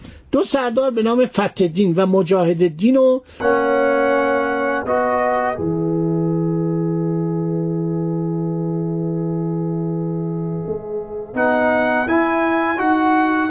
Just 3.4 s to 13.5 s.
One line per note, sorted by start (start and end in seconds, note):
3.40 4.85 A#3
3.40 4.86 C#4
3.40 4.85 C#5
3.40 4.85 F#5
4.85 5.57 B3
4.85 5.55 F#4
4.85 13.50 B4
4.85 5.58 D#5
5.55 10.64 E3
5.55 11.33 G#4
5.55 11.36 E5
10.66 11.34 G#3
11.34 12.06 B3
11.34 12.07 D#4
11.34 12.08 F#5
12.06 12.78 E4
12.06 12.77 E4
12.06 12.79 G#5
12.77 13.50 D#4
12.77 13.49 F#4
12.77 13.50 F#5